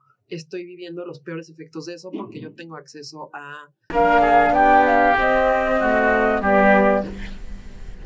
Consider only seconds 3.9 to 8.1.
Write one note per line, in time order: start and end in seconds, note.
3.90 4.50 A#3
3.90 5.17 D4
3.90 4.20 A#4
3.90 4.53 F5
4.20 4.52 G#4
4.50 5.13 B3
4.50 5.79 G4
4.50 4.84 G5
4.86 5.17 F5
5.17 5.79 C4
5.17 6.41 C4
5.17 6.43 D#5
5.79 6.43 A3
5.79 6.41 F#4
6.41 7.03 G3
6.41 7.05 B3
6.41 7.04 G4
6.41 7.05 D5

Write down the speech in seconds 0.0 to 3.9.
estoy viviendo los peores efectos de eso porque yo tengo acceso a